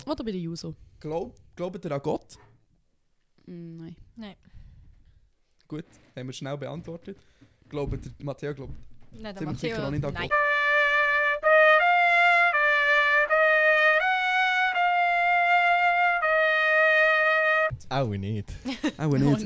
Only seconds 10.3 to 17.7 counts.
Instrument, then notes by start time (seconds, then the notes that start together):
trumpet
10.30 D5
11.42 D#5
11.79 F5
12.52 D5
13.29 D#5
13.99 F#5
14.74 F5
16.21 D#5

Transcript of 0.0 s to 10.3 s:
Oder bei der Juso. Glaub, glaubt ihr an Gott? Mm, nein. Gut, haben wir schnell beantwortet. Glaubt ihr, Matteo glaubt Nein, der ziemlich sicher auch nicht an Nein.